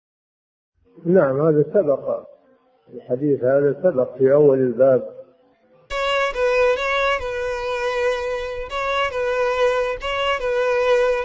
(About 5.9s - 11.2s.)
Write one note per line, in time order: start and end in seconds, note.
5.90 6.33 C#5
6.34 6.76 B4
6.76 7.19 C#5
7.19 8.69 B4
8.69 9.10 C#5
9.10 9.96 B4
10.01 10.39 C#5
10.39 11.24 B4